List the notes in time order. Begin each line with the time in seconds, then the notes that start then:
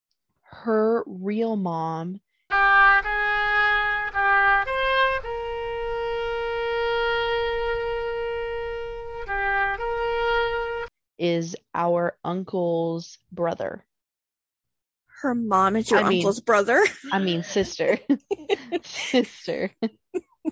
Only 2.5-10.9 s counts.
2.50 G4
3.03 G#4
4.13 G4
4.66 C5
5.23 A#4
9.27 G4
9.78 A#4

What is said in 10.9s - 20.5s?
is our uncle's brother. Her mom is your I mean- uncle's brother. I mean, sister. Sister.